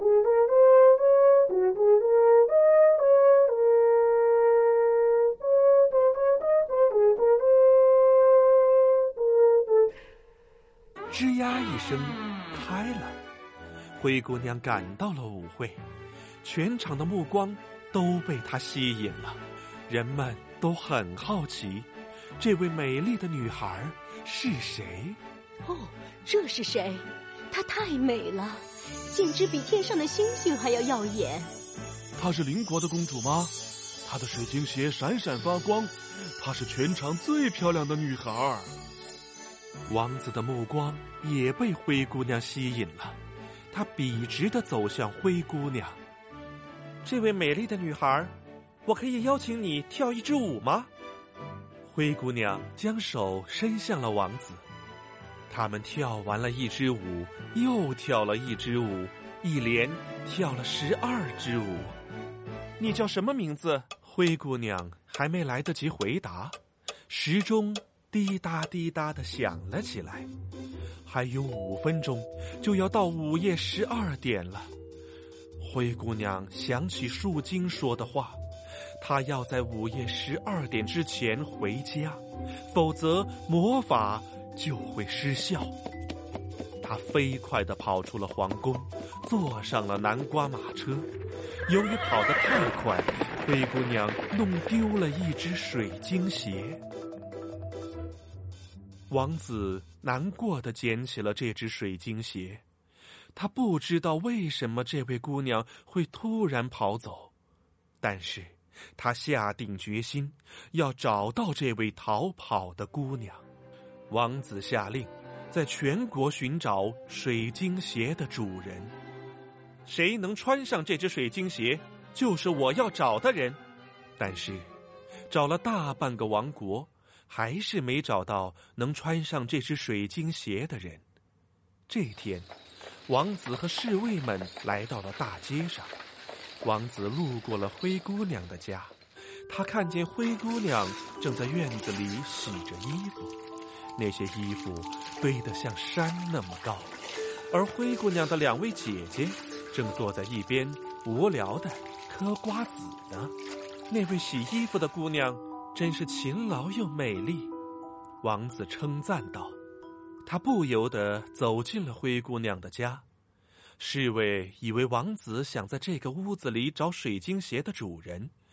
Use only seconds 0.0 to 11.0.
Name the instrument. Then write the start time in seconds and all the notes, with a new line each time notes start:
horn
0.00 G#4
0.24 A#4
0.48 C5
0.98 C#5
1.49 F#4
1.75 G#4
2.00 A#4
2.48 D#5
2.98 C#5
3.48 A#4
5.40 C#5
5.91 C5
6.14 C#5
6.41 D#5
6.69 C5
6.91 G#4
7.18 A#4
7.39 C5
9.16 A#4
9.67 A4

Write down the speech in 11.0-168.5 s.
吱呀一声开了，灰姑娘赶到了舞会，全场的目光都被她吸引了，人们都很好奇。这位美丽的女孩是谁？哦，这是谁？她太美了，简直比天上的星星还要耀眼。她是邻国的公主吗？她的水晶鞋闪闪发光，她是全场最漂亮的女孩。王子的目光也被灰姑娘吸引了，他笔直的走向灰姑娘。这位美丽的女孩，我可以邀请你跳一支舞吗？灰姑娘将手伸向了王子，他们跳完了一支舞，又跳了一支舞，一连跳了十二支舞。你叫什么名字？灰姑娘还没来得及回答，时钟滴答滴答的响了起来。还有五分钟就要到午夜十二点了。灰姑娘想起树精说的话。她要在午夜十二点之前回家，否则魔法就会失效。她飞快地跑出了皇宫，坐上了南瓜马车。由于跑得太快，灰姑娘弄丢了一只水晶鞋。王子难过的捡起了这只水晶鞋，他不知道为什么这位姑娘会突然跑走，但是。他下定决心要找到这位逃跑的姑娘。王子下令，在全国寻找水晶鞋的主人。谁能穿上这只水晶鞋，就是我要找的人。但是，找了大半个王国，还是没找到能穿上这只水晶鞋的人。这天，王子和侍卫们来到了大街上。王子路过了灰姑娘的家，他看见灰姑娘正在院子里洗着衣服，那些衣服堆得像山那么高，而灰姑娘的两位姐姐正坐在一边无聊的嗑瓜子呢。那位洗衣服的姑娘真是勤劳又美丽，王子称赞道。他不由得走进了灰姑娘的家。侍卫以为王子想在这个屋子里找水晶鞋的主人，